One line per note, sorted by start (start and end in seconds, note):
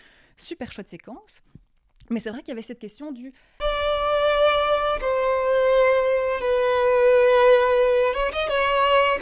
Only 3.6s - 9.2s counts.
3.60 5.00 D5
5.00 6.40 C5
6.40 8.14 B4
8.14 8.31 C#5
8.33 8.49 D#5
8.49 9.18 C#5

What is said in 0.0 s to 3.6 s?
super chouette séquence. Mais c'est vrai qu'il y avait cette question du.